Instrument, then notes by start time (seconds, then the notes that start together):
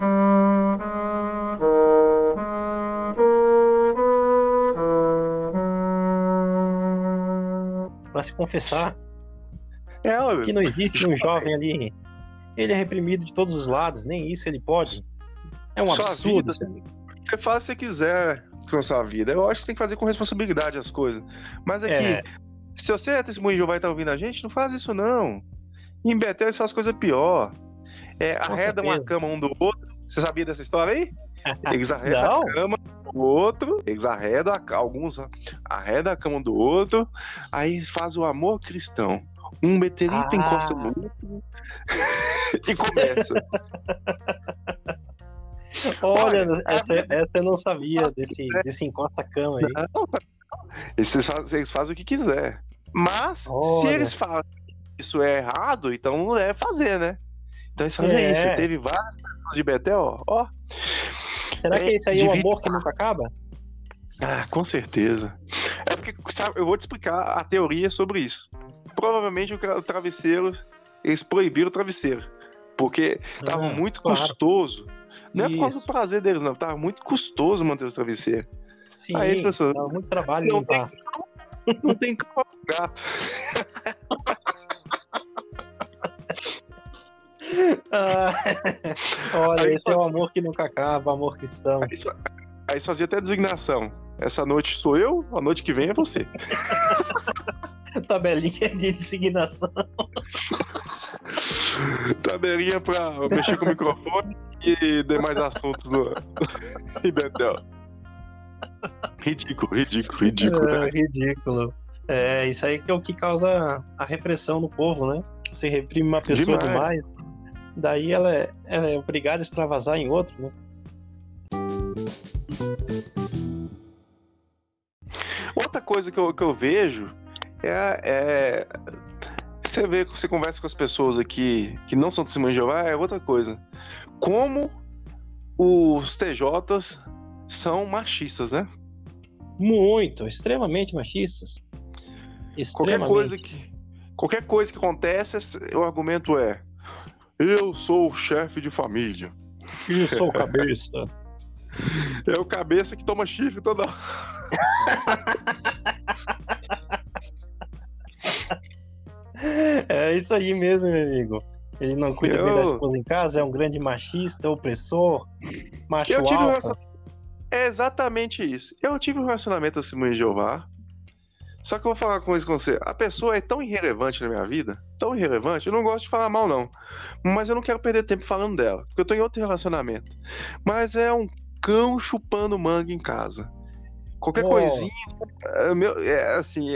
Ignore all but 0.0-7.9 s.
bassoon
0.00 G3
0.78 G#3
1.59 D#3
2.35 G#3
3.16 A#3
3.94 B3
4.74 E3
5.52 F#3